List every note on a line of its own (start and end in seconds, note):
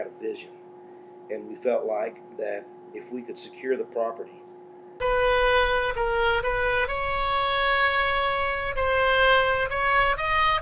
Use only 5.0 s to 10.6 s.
5.00 5.94 B4
5.95 6.42 A#4
6.43 6.87 B4
6.87 8.75 C#5
8.75 9.69 C5
9.69 10.16 C#5
10.16 10.61 D#5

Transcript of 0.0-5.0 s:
had a vision. And we felt like that if we could secure the property,